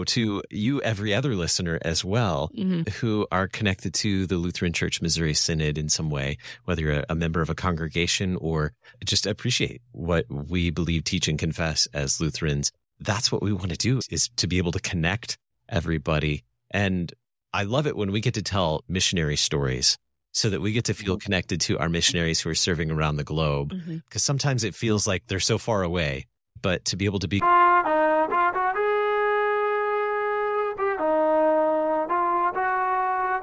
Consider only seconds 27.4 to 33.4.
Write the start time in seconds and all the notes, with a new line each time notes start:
27.40 F4
27.84 D#4
28.31 F4
28.54 F#4
28.75 G#4
30.77 G4
30.98 D#4
32.08 F4
32.54 F#4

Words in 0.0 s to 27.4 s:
to you, every other listener as well, mm-hmm. who are connected to the Lutheran Church Missouri Synod in some way, whether you're a member of a congregation or just appreciate what we believe, teach, and confess as Lutherans that's what we want to do is to be able to connect everybody. And I love it when we get to tell missionary stories so that we get to feel mm-hmm. connected to our missionaries who are serving around the globe. Because mm-hmm. sometimes it feels like they're so far away, but to be able to be